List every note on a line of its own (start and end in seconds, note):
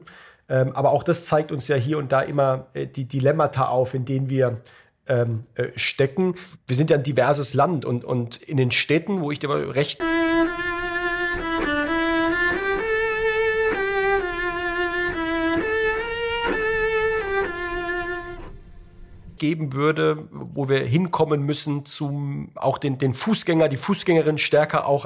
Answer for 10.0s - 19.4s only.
10.00 10.46 E4
10.46 11.39 F4
11.40 11.63 E4
11.64 11.86 D4
11.86 12.31 E4
12.31 12.55 F4
12.56 12.79 G4
12.79 13.72 A4
13.74 14.20 G4
14.20 15.13 F4
15.13 15.60 E4
15.61 16.01 A4
16.01 16.47 A#4
16.52 17.21 A4
17.21 17.44 G4
17.45 18.38 F4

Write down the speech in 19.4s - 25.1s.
geben würde, wo wir hinkommen müssen, zum auch den, den Fußgänger, die Fußgängerin stärker auch